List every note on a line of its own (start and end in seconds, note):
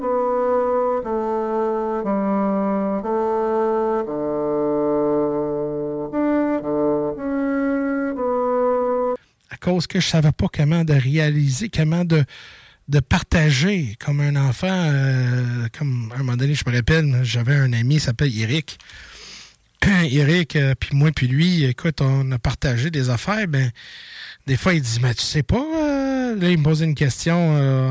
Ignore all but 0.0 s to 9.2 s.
0.00 1.02 B3
1.03 2.03 A3
2.03 3.02 G3
3.02 4.04 A3
4.05 6.08 D3
6.11 6.61 D4
6.61 7.12 D3
7.16 8.14 C#4
8.14 9.16 B3